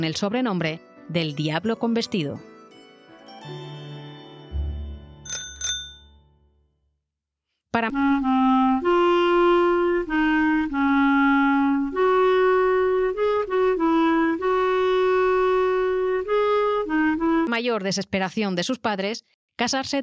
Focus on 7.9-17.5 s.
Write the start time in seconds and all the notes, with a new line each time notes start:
7.90 C#4
8.21 C4
8.81 F4
10.06 D#4
10.69 C#4
11.92 F#4
13.14 G#4
13.47 F#4
13.76 E4
14.38 F#4
16.24 G#4
16.85 D#4
17.16 E4